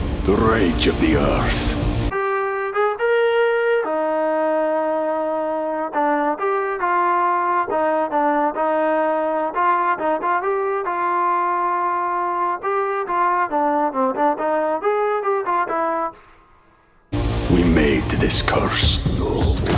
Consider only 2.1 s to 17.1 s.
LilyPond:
\new Staff \with { instrumentName = "trombone" } { \time 4/4 \tempo 4 = 137 g'4. gis'8 ais'2 | dis'1~ | dis'8. d'4 g'4 f'4~ f'16~ | f'8. dis'4 d'4 dis'4~ dis'16~ |
dis'4 f'4 dis'8 f'8 g'4 | f'1 | g'4 f'4 d'4 c'8 d'8 | dis'4 gis'4 g'8 f'8 e'4 | }